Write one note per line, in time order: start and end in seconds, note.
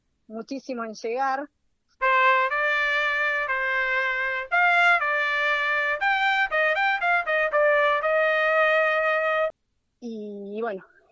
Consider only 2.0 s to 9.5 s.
2.01 2.50 C5
2.50 3.47 D5
3.47 4.48 C5
4.51 5.00 F5
5.00 6.00 D5
6.00 6.50 G5
6.50 6.75 D#5
6.75 7.00 G5
7.00 7.25 F5
7.26 7.51 D#5
7.51 8.01 D5
8.02 9.50 D#5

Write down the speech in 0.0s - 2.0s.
muchísimo en llegar